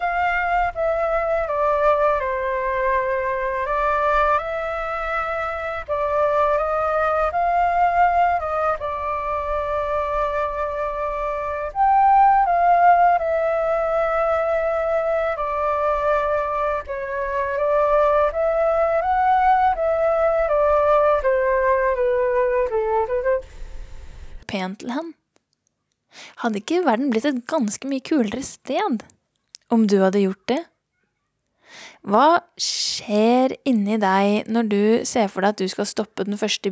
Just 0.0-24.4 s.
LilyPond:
\new Staff \with { instrumentName = "flute" } { \time 4/4 \tempo 4 = 82 f''4 e''4 d''4 c''4~ | c''4 d''4 e''2 | d''4 dis''4 f''4. dis''8 | d''1 |
g''4 f''4 e''2~ | e''4 d''2 cis''4 | d''4 e''4 fis''4 e''4 | d''4 c''4 b'4 a'8 b'16 c''16 | }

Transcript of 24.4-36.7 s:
pent til ham? Hadde ikke verden blitt et ganske mye kulere sted om du hadde gjort det? Hva skjer inni deg når du ser for deg at du skal stoppe den første